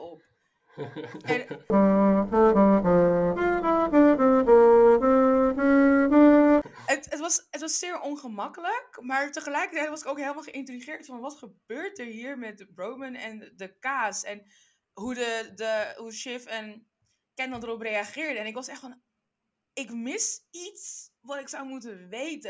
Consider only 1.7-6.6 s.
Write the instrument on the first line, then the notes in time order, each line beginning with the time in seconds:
bassoon
1.70 G3
2.31 A3
2.53 G3
2.83 F3
3.35 F4
3.61 E4
3.91 D4
4.17 C4
4.45 A#3
4.99 C4
5.56 C#4
6.09 D4